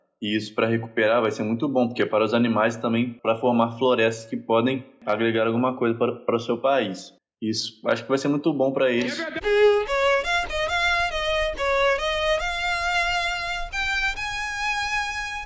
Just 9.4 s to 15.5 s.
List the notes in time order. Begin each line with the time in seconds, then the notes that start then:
9.43 G#4
9.87 C#5
10.24 F5
10.49 D#5
10.69 F5
11.11 D#5
11.57 C#5
11.98 D#5
12.39 F5
13.72 G5
14.16 G#5